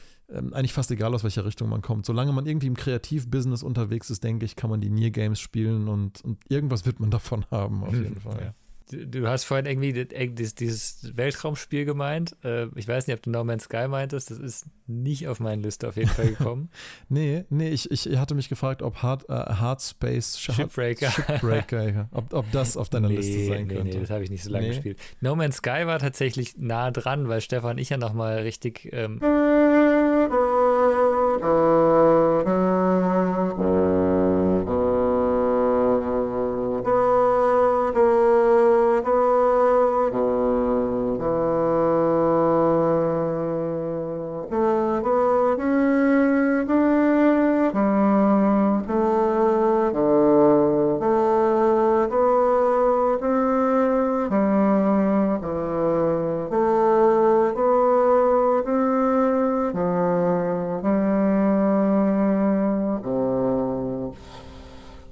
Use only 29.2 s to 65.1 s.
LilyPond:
\new Staff \with { instrumentName = "bassoon" } { \time 4/4 \tempo 4 = 55 d'4 b4 e4 fis4 | fis,4 b,2 b4 | ais4 b4 b,4 e4~ | e2 a8 b8 cis'4 |
d'4 g4 a4 d4 | a4 b4 c'4 g4 | e4 a4 b4 c'4 | f4 g2 c4 | }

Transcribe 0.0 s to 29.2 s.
Ähm, eigentlich fast egal, aus welcher Richtung man kommt. Solange man irgendwie im Kreativbusiness unterwegs ist, denke ich, kann man die Near Games spielen und, und irgendwas wird man davon haben, auf jeden Fall. Ja. Du hast vorhin irgendwie dieses Weltraumspiel gemeint. Äh, ich weiß nicht, ob du No Man's Sky meintest. Das ist nicht auf meine Liste auf jeden Fall gekommen. nee, nee, ich, ich hatte mich gefragt, ob Hard, äh, Hard Space Shipbreaker, Shipbreaker ob, ob das auf deiner nee, Liste sein nee, könnte. Nee, das habe ich nicht so lange nee. gespielt. No Man's Sky war tatsächlich nah dran, weil Stefan und ich ja nochmal richtig, ähm,